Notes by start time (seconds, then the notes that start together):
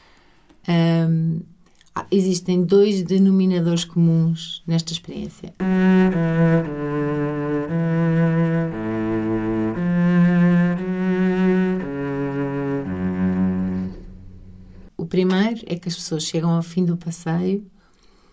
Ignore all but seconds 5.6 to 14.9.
5.60 F#3
6.13 E3
6.65 D3
7.68 E3
8.71 A2
9.74 F3
10.76 F#3
11.82 C#3
12.85 F#2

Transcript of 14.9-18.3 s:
O primeiro é que as pessoas chegam ao fim do passeio